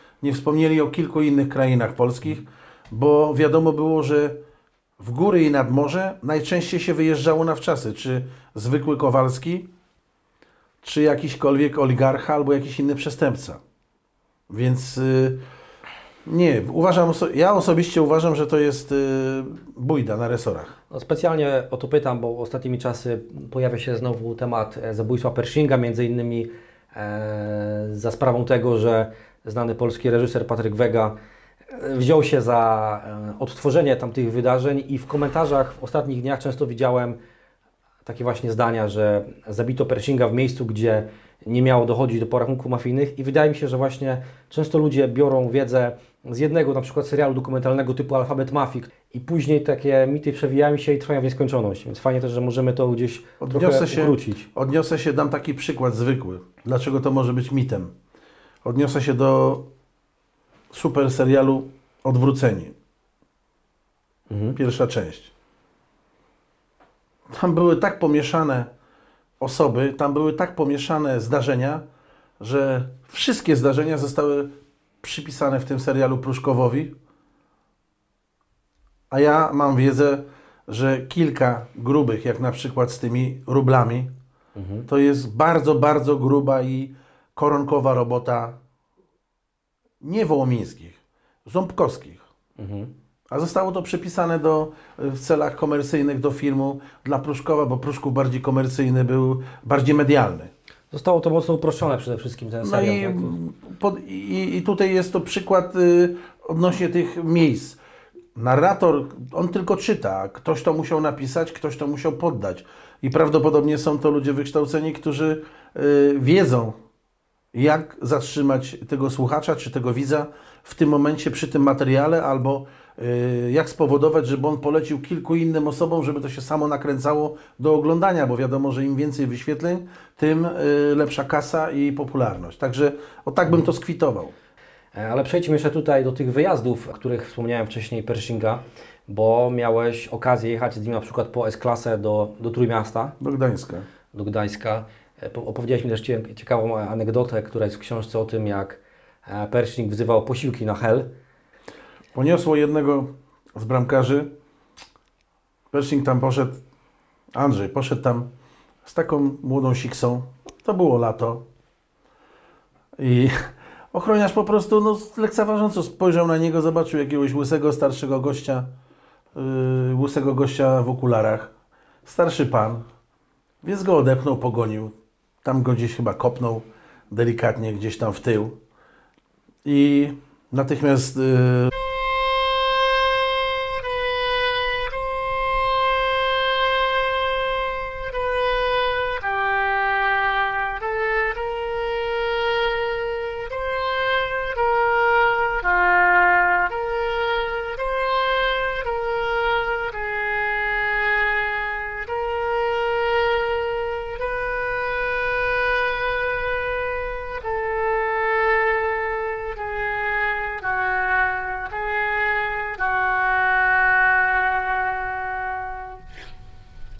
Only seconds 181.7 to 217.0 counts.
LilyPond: \new Staff \with { instrumentName = "oboe" } { \time 4/4 \tempo 4 = 56 c''2 b'4 c''4~ | c''2 b'4 g'4~ | g'8 a'8 ais'2 c''4 | ais'4 f'4 ais'4 c''4 |
ais'4 gis'2 ais'4~ | ais'4 b'2. | a'2 gis'4 fis'4 | gis'4 fis'2. | }